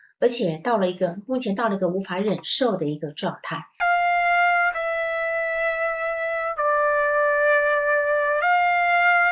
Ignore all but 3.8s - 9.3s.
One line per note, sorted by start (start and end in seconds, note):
3.80 4.72 F5
4.74 6.57 E5
6.57 8.41 D5
8.42 9.32 F5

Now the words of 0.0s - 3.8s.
而且到了一个目前到了一个无法忍受的一个状态，